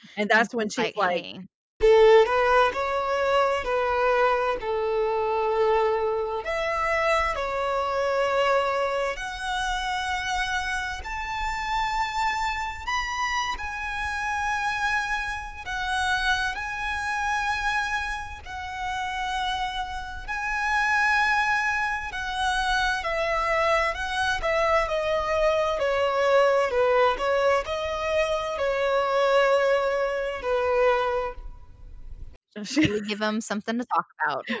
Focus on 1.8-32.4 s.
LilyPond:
\new Staff \with { instrumentName = "violin" } { \time 4/4 \tempo 4 = 65 a'8 b'8 cis''4 b'4 a'4~ | a'4 e''4 cis''2 | fis''2 a''2 | b''8. gis''2~ gis''16 fis''4 |
gis''2 fis''2 | gis''2 fis''4 e''4 | fis''8 e''8 dis''4 cis''4 b'8 cis''8 | dis''4 cis''2 b'4 | }